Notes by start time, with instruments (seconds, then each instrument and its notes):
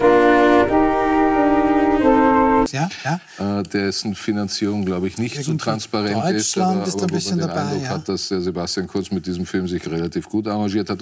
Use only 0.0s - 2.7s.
0.00 tuba A#3, cello D4, saxophone F4, flute A#4
0.67 cello D#4, tuba D#4, saxophone G4
1.35 tuba D4
1.99 tuba C4, saxophone A4, flute C5